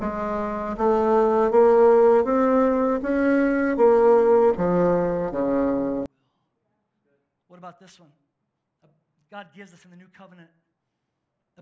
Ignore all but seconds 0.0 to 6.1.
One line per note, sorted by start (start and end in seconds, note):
0.00 0.76 G#3
0.77 1.51 A3
1.51 2.24 A#3
2.24 3.00 C4
3.02 3.77 C#4
3.77 4.53 A#3
4.57 5.31 F3
5.31 6.06 C#3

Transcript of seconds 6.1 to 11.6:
will? What about this one? God gives us in the new covenant a